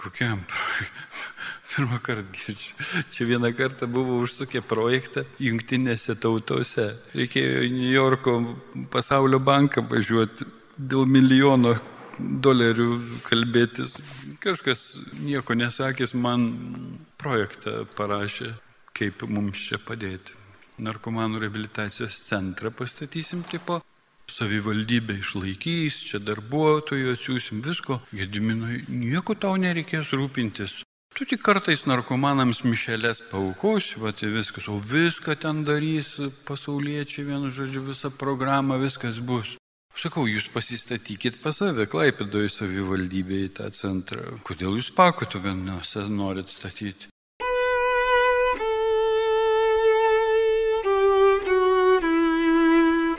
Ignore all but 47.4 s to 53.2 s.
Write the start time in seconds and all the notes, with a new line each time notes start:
47.40 B4
48.58 A4
50.84 G4
51.46 F#4
52.02 E4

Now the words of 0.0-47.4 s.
Kokiam projektui? Pirmą kartą girdžiu. Čia vieną kartą buvo užsukę projektą jungtinėse tautose. Reikėjo į New Yorko pasaulio banką važiuoti dėl milijono dolerių kalbėtis. Kažkas nieko nesakęs man projektą parašė, kaip mums čia padėti. Narkomanų rehabilitacijos centrą pastatysim tipo. Savivaldybė išlaikys, čia darbuotojų atsiūsim visko. Gediminui nieko tau nereikės rūpintis. Tu tik kartais narkomanams mišelės paukosi, va tai viskas, o viską ten darys pasauliečiai, vienu žodžiu, visą programą, viskas bus. Sakau, jūs pasistatykit pas save, Klaipėdoje savivaldybėje tą centrą. Kodėl jūs pakotų vienose norit statyti?